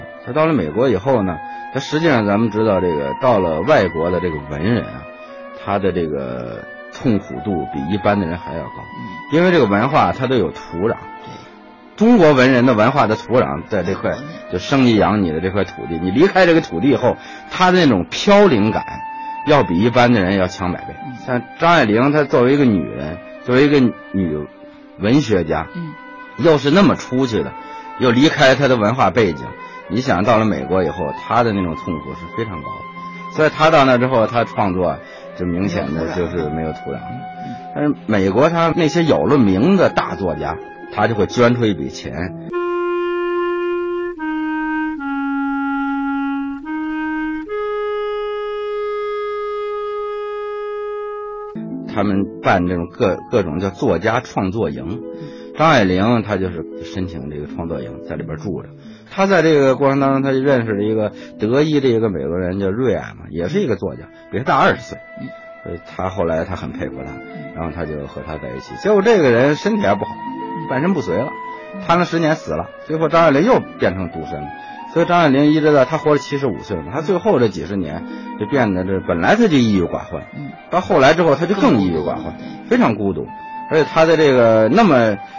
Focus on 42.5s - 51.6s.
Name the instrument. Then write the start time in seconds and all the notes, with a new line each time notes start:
clarinet
42.50 F4
44.15 D#4
44.96 C#4
46.62 D#4
47.45 G#4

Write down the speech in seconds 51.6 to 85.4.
他们办这种各各种叫作家创作营。张爱玲她就是申请这个创作营，在里边住着。她在这个过程当中，她就认识了一个德裔的一个美国人叫瑞安嘛，也是一个作家，比他大二十岁。所以他后来他很佩服他，然后他就和他在一起。结果这个人身体还不好，半身不遂了，瘫了十年死了。最后张爱玲又变成独身。所以张爱玲一直到她活了七十五岁嘛，她最后这几十年就变得这本来她就抑郁寡欢，嗯，到后来之后她就更抑郁寡欢，非常孤独，而且她的这个那么